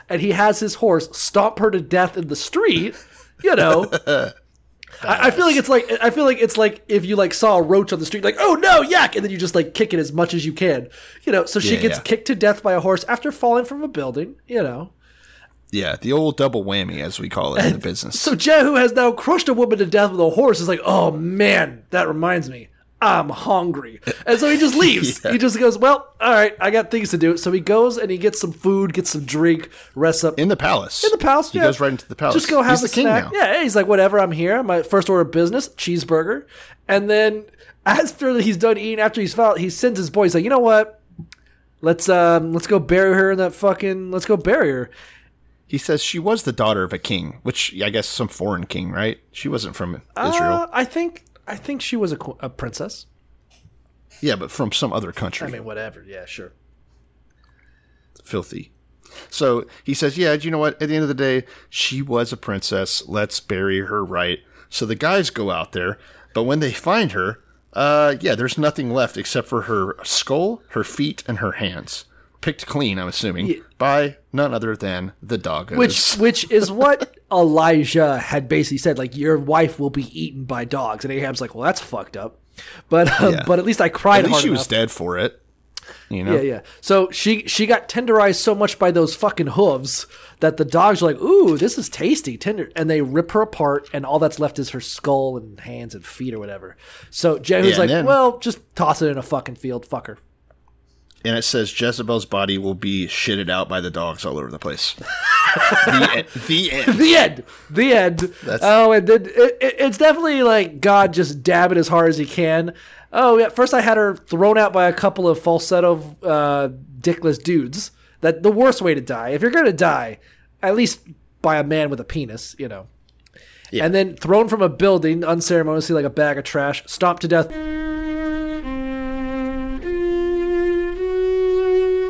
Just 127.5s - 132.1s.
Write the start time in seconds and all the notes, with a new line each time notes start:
127.50 D#4
128.62 C4
129.83 F4
130.96 F#4